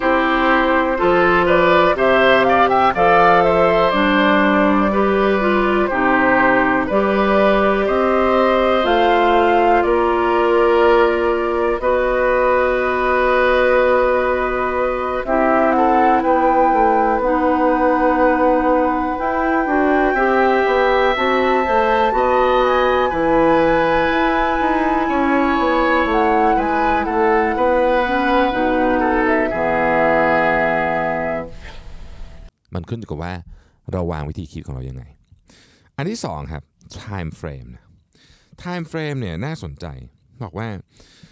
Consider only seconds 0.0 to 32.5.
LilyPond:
<<
  \new Staff \with { instrumentName = "flute" } { \time 4/4 \tempo 4 = 61 c''4. d''8 e''8 f''16 g''16 f''8 e''8 | d''2 c''4 d''4 | dis''4 f''4 d''2 | dis''2.~ dis''8 e''8 |
fis''8 g''4 fis''2 g''8~ | g''4. a''4. gis''4~ | gis''2~ gis''8 fis''8 gis''8 fis''8~ | fis''4.~ fis''16 e''2~ e''16 | }
  \new Staff \with { instrumentName = "oboe" } { \time 4/4 g'4 a'8 b'8 c''8 d''16 e''16 d''8 c''8~ | c''4 b'4 g'4 b'4 | c''2 ais'2 | b'2.~ b'8 g'8 |
a'8 b'2.~ b'8~ | b'8 e''2 dis''4 b'8~ | b'4. cis''4. b'8 a'8 | b'4. a'8 gis'2 | }
  \new Staff \with { instrumentName = "clarinet" } { \time 4/4 e'4 f'4 g'4 a'4 | d'4 g'8 f'8 dis'4 g'4~ | g'4 f'2. | fis'2.~ fis'8 e'8~ |
e'4. dis'2 e'8 | fis'8 g'4 fis'8 c''8 fis'4 e'8~ | e'1~ | e'8 cis'8 dis'4 b2 | }
  \new Staff \with { instrumentName = "bassoon" } { \time 4/4 c'4 f4 c4 f4 | g2 c4 g4 | c'4 a4 ais2 | b2.~ b8 c'8~ |
c'8 b8 a8 b2 e'8 | d'8 c'8 b8 c'8 a8 b4 e8~ | e8 e'8 dis'8 cis'8 b8 a8 gis8 a8 | b4 b,4 e2 | }
>>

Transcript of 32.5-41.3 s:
มันขึ้นอยู่กับว่าเราวางวิธีคิดของเรายังไงอันที่สองครับ time frame นะ time frame เนี่ยน่าสนใจ บอกว่า